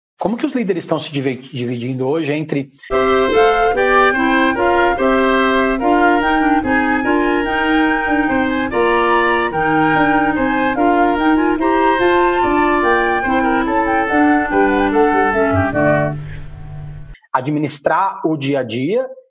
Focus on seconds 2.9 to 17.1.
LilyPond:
<<
  \new Staff \with { instrumentName = "flute" } { \time 4/4 \tempo 4 = 145 e''4 f''4 g''2 | f''4 e''2 f''4 | g''4 gis''2 g''4~ | g''4. gis''8 ais''2 |
g''2 gis''4 f''4 | g''8 gis''8 ais''4 a''2 | g''2 a''8 g''8 fis''4 | g''8 fis''16 g''16 fis''4 e''4 d''4 | }
  \new Staff \with { instrumentName = "oboe" } { \time 4/4 c''2 d''4 c''4 | ais'4 c''2 ais'4~ | ais'4 gis'4 ais'2~ | ais'4 c''4 d''2 |
ais'2 c''4 ais'4~ | ais'4 c''2 d''4~ | d''4 c''8 ais'8 a'2 | b'4 a'4. g'8 fis'4 | }
  \new Staff \with { instrumentName = "clarinet" } { \time 4/4 g'4 a'4 g'4 e'4 | f'4 g'2 f'4 | dis'8 d'8 dis'4 f'4 dis'4~ | dis'2 f'2 |
dis'2. f'4 | dis'8 f'8 g'4 f'2~ | f'4 e'2 d'4~ | d'2 cis'4 a4 | }
  \new Staff \with { instrumentName = "tuba" } { \time 4/4 c'4 a4 b4 c'4 | cis'4 c'2 d'4 | dis'4 c'4 d'4 dis'4~ | dis'8 d'8 c'4 ais2 |
dis4 d'4 c'4 d'4 | dis'4 e'4 f'4 d'4 | ais4 c'4 cis'4 d'4 | g4 a8 g8 a8 g,8 d4 | }
>>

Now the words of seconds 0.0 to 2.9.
Como que os líderes estão se dividindo hoje entre